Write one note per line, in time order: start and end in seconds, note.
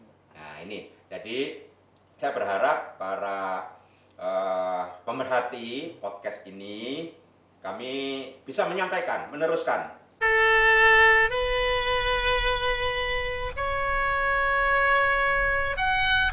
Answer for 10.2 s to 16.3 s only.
10.21 11.30 A4
11.30 13.52 B4
13.56 15.77 C#5
15.77 16.32 F#5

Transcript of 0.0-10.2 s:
Nah ini, jadi saya berharap para eh, pemerhati podcast ini kami bisa menyampaikan, meneruskan